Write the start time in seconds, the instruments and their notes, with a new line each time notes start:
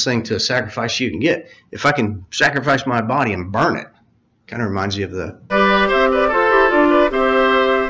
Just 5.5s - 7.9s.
5.50 bassoon G3, clarinet G4, oboe B4, flute D5
5.88 bassoon C4, oboe C5, flute E5
6.11 oboe B4, flute D5
6.28 bassoon F4, oboe A4, clarinet A4, flute C5
6.50 bassoon E4, clarinet G4
6.68 bassoon D4, clarinet F4, flute D5
6.90 oboe B4
7.09 bassoon C4, clarinet G4, oboe C5, flute E5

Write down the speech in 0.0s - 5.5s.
thing to a sacrifice you can get. If I can sacrifice my body and burn it, kind of reminds you of the